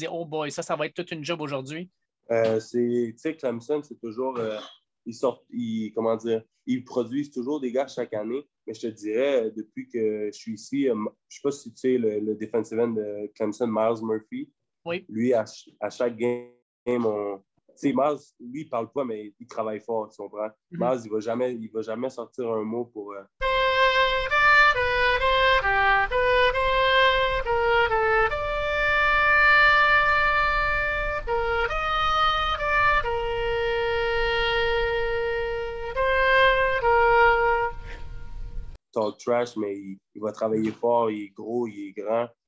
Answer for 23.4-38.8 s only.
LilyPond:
\new Staff \with { instrumentName = "oboe" } { \time 4/4 \tempo 4 = 134 c''2 d''4 b'4 | c''4 g'4 b'4 c''4~ | c''4 ais'4 a'4 d''4~ | d''1~ |
d''4. ais'4 dis''4.~ | dis''8 d''4 ais'2~ ais'8~ | ais'1 | c''2 ais'2 | }